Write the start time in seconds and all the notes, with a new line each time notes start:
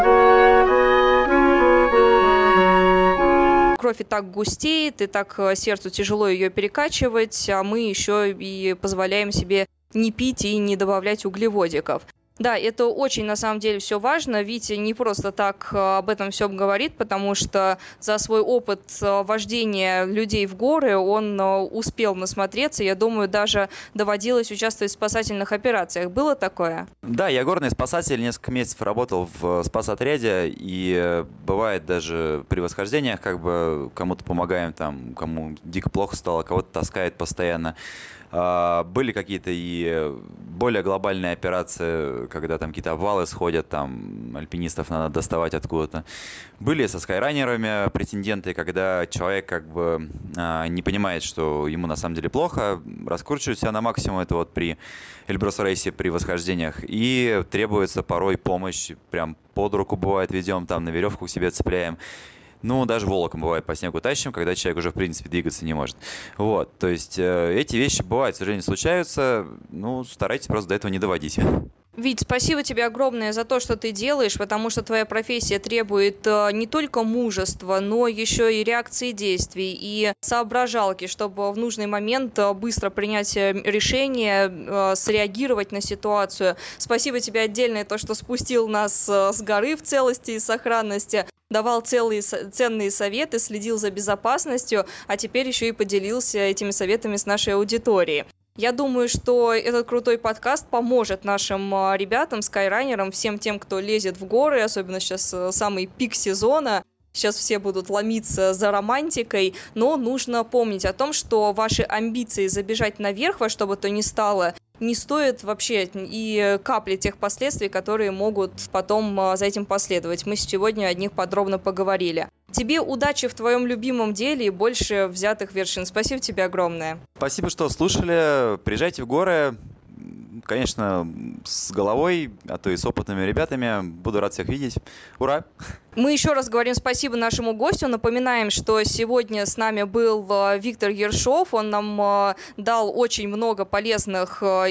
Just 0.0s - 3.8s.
0.00 A#3 F#4 C#5 F#5
0.65 B3 D#5 G#5
1.25 C#4 F4 C#5
1.57 B3
1.90 A#3 F#4 A#5
2.21 G#3
2.53 F#3
3.15 C#3 F4 G#5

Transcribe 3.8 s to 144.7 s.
кровь и так густеет, и так сердцу тяжело ее перекачивать, а мы еще и позволяем себе не пить и не добавлять углеводиков. Да, это очень на самом деле все важно. Витя не просто так э, об этом все говорит, потому что за свой опыт э, вождения людей в горы он э, успел насмотреться. Я думаю, даже доводилось участвовать в спасательных операциях. Было такое? Да, я горный спасатель. Несколько месяцев работал в спасотряде. И бывает даже при восхождениях, как бы кому-то помогаем, там, кому дико плохо стало, кого-то таскает постоянно. А, были какие-то и более глобальные операции, когда там какие-то обвалы сходят, там альпинистов надо доставать откуда-то. Были со скайранерами претенденты, когда человек как бы а, не понимает, что ему на самом деле плохо, раскручивает себя на максимум, это вот при Эльбрус рейсе, при восхождениях, и требуется порой помощь, прям под руку бывает ведем, там на веревку к себе цепляем. Ну, даже волоком бывает по снегу тащим, когда человек уже, в принципе, двигаться не может. Вот, то есть э, эти вещи бывают, к сожалению, случаются. Ну, старайтесь просто до этого не доводить. Вить, спасибо тебе огромное за то, что ты делаешь, потому что твоя профессия требует э, не только мужества, но еще и реакции действий и соображалки, чтобы в нужный момент э, быстро принять решение, среагировать на ситуацию. Спасибо тебе отдельное то, что спустил нас с горы в целости и сохранности давал целые ценные советы, следил за безопасностью, а теперь еще и поделился этими советами с нашей аудиторией. Я думаю, что этот крутой подкаст поможет нашим а, ребятам, скайранерам, всем тем, кто лезет в горы, особенно сейчас э, самый пик сезона. Сейчас все будут ломиться за романтикой, но нужно помнить о том, что ваши амбиции забежать наверх во что бы то ни стало, не стоит вообще и капли тех последствий, которые могут потом а, за этим последовать. Мы сегодня о них подробно поговорили. Тебе удачи в твоем любимом деле и больше взятых вершин. Спасибо тебе огромное. Спасибо, что слушали. Приезжайте в горы. Конечно, с головой, а то и с опытными ребятами. Буду рад всех видеть. Ура! Мы еще раз говорим спасибо нашему гостю. Напоминаем, что сегодня с нами был э, Виктор Ершов. Он нам э, дал очень много полезных э,